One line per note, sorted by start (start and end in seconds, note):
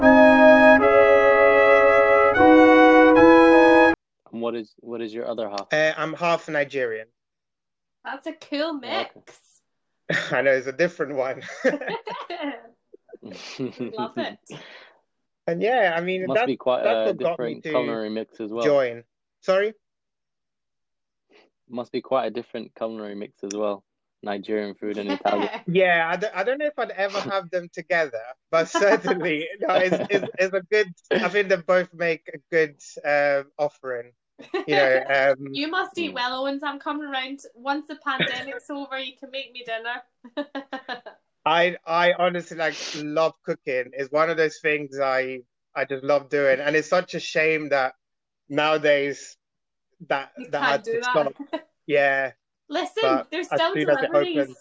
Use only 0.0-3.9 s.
0.00 0.78 C4
0.00 0.78 D#4
0.00 0.80 D#5
0.00 0.80 G#5
0.78 2.36 C#4
0.78 2.36 G#4
0.78 2.36 C#5
0.78 2.33 E5
2.33 3.17 D#4
2.33 3.15 F#4
2.33 3.94 B4
2.33 3.12 F#5
3.15 3.51 E4
3.15 3.94 E4
3.15 3.94 G#5
3.51 3.91 D#4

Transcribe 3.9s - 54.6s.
And what is what is your other half? Uh, I'm half Nigerian. That's a cool mix. Okay. I know it's a different one. Love it. And yeah, I mean, must that, be quite a different culinary mix as well. Join. Sorry. Must be quite a different culinary mix as well. Nigerian food and Italian. Yeah, I don't, I don't know if I'd ever have them together, but certainly no, it's, it's, it's, a good. I think they both make a good uh, offering. You know, um, you must eat well, Owens. I'm coming around once the pandemic's over. You can make me dinner. I I honestly like love cooking. It's one of those things I I just love doing, and it's such a shame that nowadays that you that had to stop. Yeah. Listen, there's still deliveries,